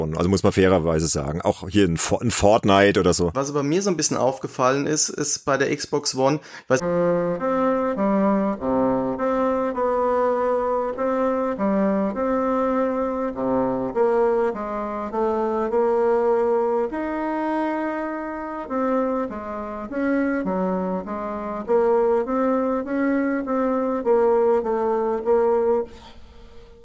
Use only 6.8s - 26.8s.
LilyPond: \new Staff \with { instrumentName = "bassoon" } { \time 4/4 \tempo 4 = 101 f4 c'4 g4 c4 | c'4 b2 c'4 | g4 c'2 c4 | ais4 gis4 a4 ais4~ |
ais4 dis'2. | c'4 gis4 cis'4 fis4 | gis4 ais4 c'4 cis'4 | c'4 ais4 a4 ais4 | }